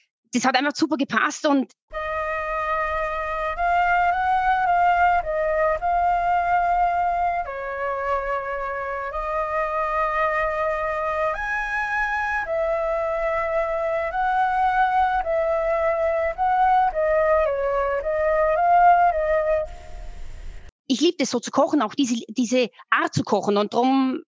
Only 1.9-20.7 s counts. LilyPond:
\new Staff \with { instrumentName = "flute" } { \time 4/4 \tempo 4 = 108 dis''2. f''4 | fis''4 f''4 dis''4 f''4~ | f''2 cis''2~ | cis''4 dis''2.~ |
dis''4 gis''2 e''4~ | e''2 fis''2 | e''2 fis''4 dis''4 | cis''4 dis''4 f''4 dis''4 | }